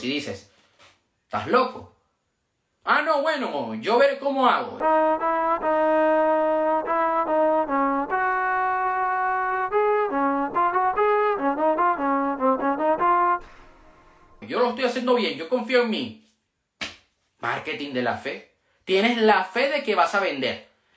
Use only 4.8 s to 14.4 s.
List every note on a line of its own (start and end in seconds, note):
4.80 5.19 D#4
5.19 5.61 E4
5.61 6.85 D#4
6.85 7.26 E4
7.26 7.67 D#4
7.67 8.08 C#4
8.10 9.71 F#4
9.71 10.10 G#4
10.10 10.51 C#4
10.54 10.73 F4
10.73 10.94 F#4
10.96 11.37 G#4
11.37 11.57 C#4
11.57 11.77 D#4
11.77 11.97 F4
11.97 12.38 C#4
12.38 12.58 C4
12.60 12.78 C#4
12.78 12.98 D#4
12.99 13.40 F4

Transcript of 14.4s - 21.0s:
Yo lo estoy haciendo bien. Yo confío en mí. Marketing de la fe. Tienes la fe de que vas a vender.